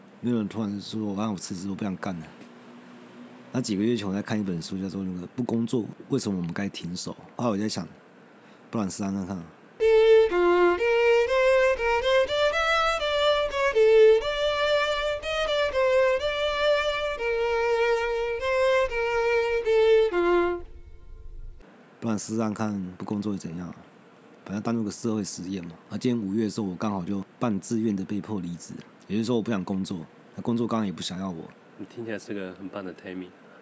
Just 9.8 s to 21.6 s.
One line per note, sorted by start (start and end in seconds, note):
9.80 10.29 A4
10.31 10.78 F4
10.78 11.27 A#4
11.27 11.76 C5
11.77 12.02 A#4
12.02 12.26 C5
12.27 12.52 D5
12.52 12.99 E5
12.99 13.48 D5
13.51 13.73 C#5
13.73 14.21 A4
14.21 15.19 D5
15.22 15.47 D#5
15.47 15.71 D5
15.72 16.19 C5
16.19 17.17 D5
17.17 18.39 A#4
18.39 18.88 C5
18.89 19.62 A#4
19.64 20.11 A4
20.11 20.60 F4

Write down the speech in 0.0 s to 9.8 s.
没有人突然说：“我让我辞职，我不想干了。”那几个月前我在看一本书，叫做《那个不工作为什么我们该停手》。后来我在想，不然试试看看，